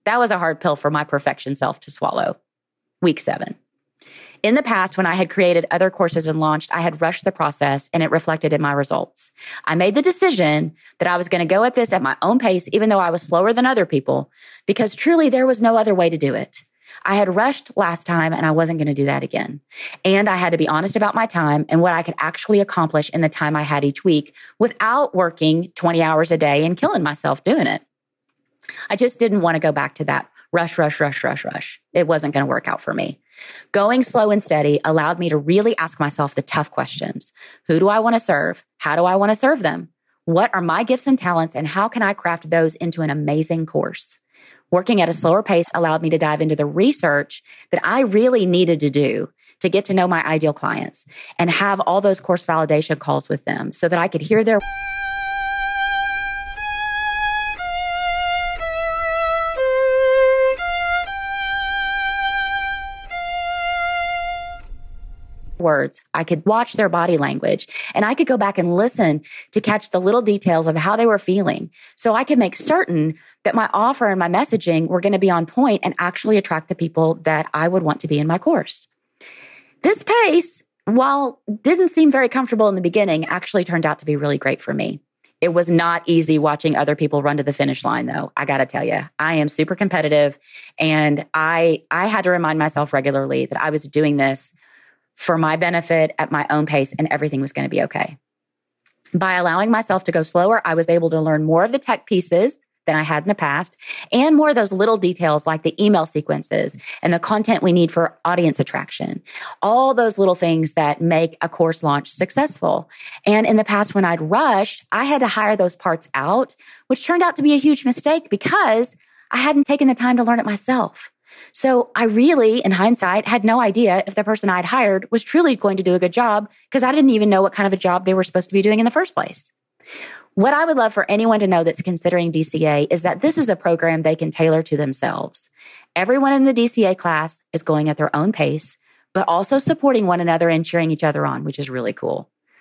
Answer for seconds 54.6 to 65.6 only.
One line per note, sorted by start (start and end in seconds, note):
54.60 56.56 G5
56.56 57.56 G#5
57.57 58.57 F5
58.59 59.56 E5
59.56 60.56 C5
60.58 61.06 F5
61.06 63.06 G5
63.10 64.60 F5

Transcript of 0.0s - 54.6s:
That was a hard pill for my perfection self to swallow. Week seven. In the past, when I had created other courses and launched, I had rushed the process and it reflected in my results. I made the decision that I was going to go at this at my own pace, even though I was slower than other people, because truly there was no other way to do it. I had rushed last time and I wasn't going to do that again. And I had to be honest about my time and what I could actually accomplish in the time I had each week without working 20 hours a day and killing myself doing it. I just didn't want to go back to that rush, rush, rush, rush, rush. It wasn't going to work out for me. Going slow and steady allowed me to really ask myself the tough questions. Who do I want to serve? How do I want to serve them? What are my gifts and talents and how can I craft those into an amazing course? Working at a slower pace allowed me to dive into the research that I really needed to do to get to know my ideal clients and have all those course validation calls with them so that I could hear their